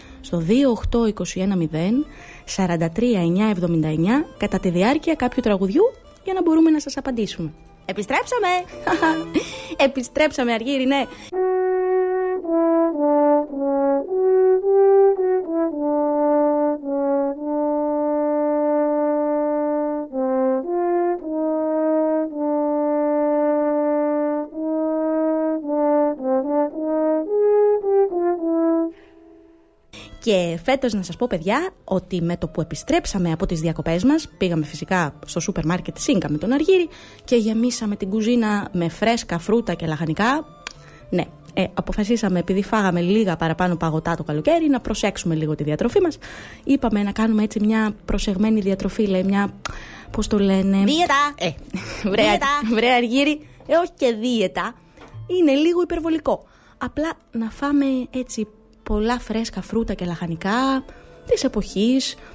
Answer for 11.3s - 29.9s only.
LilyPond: \new Staff \with { instrumentName = "horn" } { \time 4/4 \tempo 4 = 109 fis'2 e'4 d'4 | cis'4 fis'4 g'4 fis'8 e'8 | d'2 cis'4 d'4~ | d'1 |
c'4 f'4 dis'2 | d'1 | dis'2 d'4 c'8 d'8 | dis'4 gis'4 g'8 f'8 e'4 | }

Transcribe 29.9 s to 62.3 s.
Και φέτος να σας πω παιδιά ότι με το που επιστρέψαμε από τις διακοπές μας πήγαμε φυσικά στο σούπερ μάρκετ Σίνκα με τον Αργύρι και γεμίσαμε την κουζίνα με φρέσκα φρούτα και λαχανικά. Ναι, ε, αποφασίσαμε επειδή φάγαμε λίγα παραπάνω παγωτά το καλοκαίρι να προσέξουμε λίγο τη διατροφή μας. Είπαμε να κάνουμε έτσι μια προσεγμένη διατροφή, λέει μια, πώς το λένε... Δίαιτα! Ε, βρε, Αργύρι, ε, όχι και δίαιτα, είναι λίγο υπερβολικό. Απλά να φάμε έτσι πολλά φρέσκα φρούτα και λαχανικά της εποχής